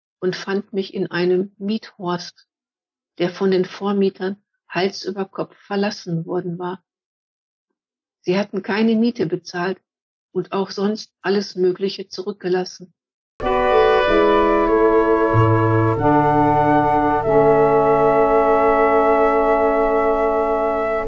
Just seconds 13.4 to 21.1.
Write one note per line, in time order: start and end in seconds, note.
13.40 13.70 B3
13.40 14.04 F#4
13.40 14.70 B4
13.40 14.67 D5
13.70 14.02 A3
14.04 14.67 G#3
14.04 15.96 E4
14.67 15.31 A3
14.67 21.07 A4
14.67 15.94 C#5
15.32 15.96 A2
15.96 17.24 D3
15.96 17.24 D4
15.96 17.22 F#5
17.22 21.07 A3
17.22 21.07 C#4
17.22 21.05 E5